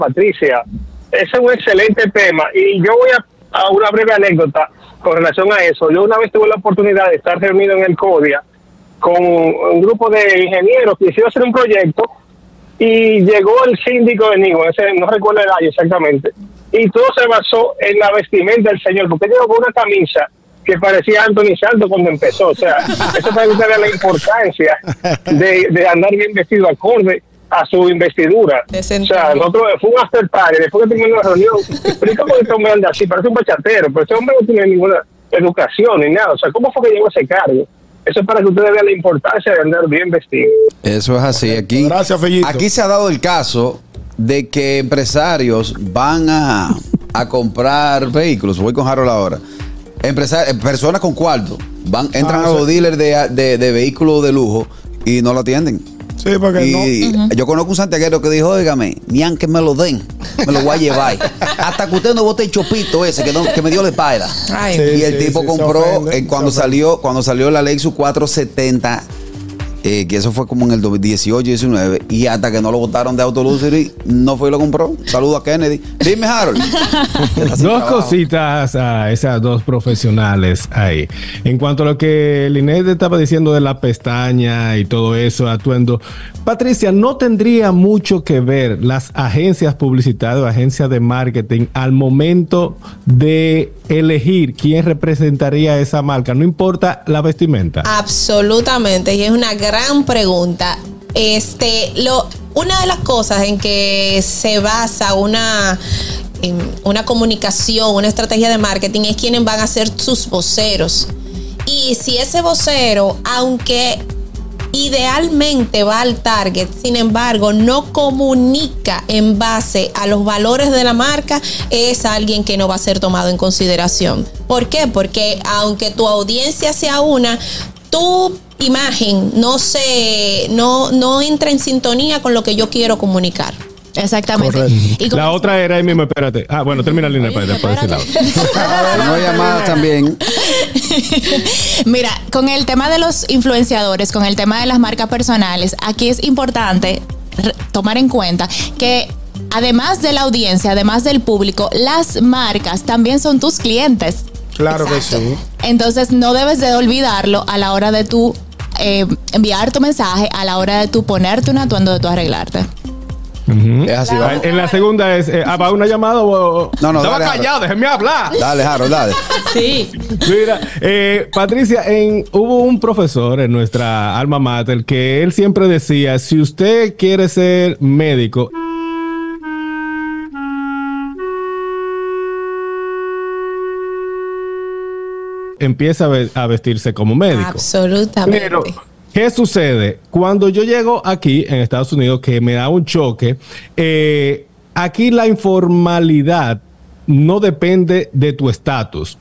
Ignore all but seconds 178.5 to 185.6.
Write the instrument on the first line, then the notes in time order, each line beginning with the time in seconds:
clarinet
178.50 E4
179.39 D#4
180.30 C#4
181.14 F#4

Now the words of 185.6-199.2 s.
empieza a, ve- a vestirse como médico. Absolutamente. Pero ¿Qué sucede? Cuando yo llego aquí en Estados Unidos, que me da un choque, eh, aquí la informalidad no depende de tu estatus.